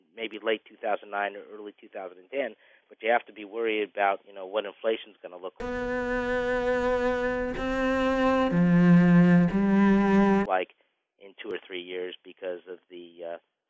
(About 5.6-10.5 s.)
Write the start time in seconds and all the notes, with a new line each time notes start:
5.60 B3
7.57 C4
8.51 F3
9.51 G3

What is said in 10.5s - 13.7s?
like in two or three years because of the uh,